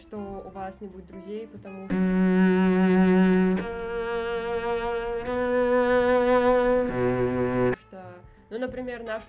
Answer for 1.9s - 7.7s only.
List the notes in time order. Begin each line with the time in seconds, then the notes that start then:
1.90 F#3
3.60 A#3
5.26 B3
6.89 B2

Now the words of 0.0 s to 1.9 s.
что у вас не будет друзей, потому